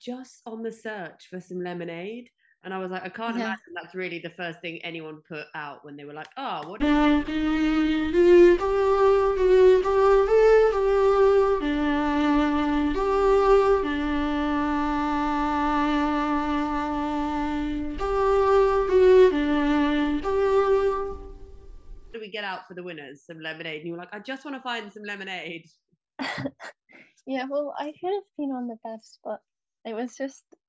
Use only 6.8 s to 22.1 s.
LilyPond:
\new Staff \with { instrumentName = "viola" } { \time 4/4 \tempo 4 = 134 d'4 dis'2 f'4 | g'4.~ g'16 fis'4 g'4 a'16~ | a'8. g'2 d'4~ d'16~ | d'4.~ d'16 g'2 d'16~ |
d'1~ | d'1~ | d'4 g'2 fis'4 | d'2 g'2 | }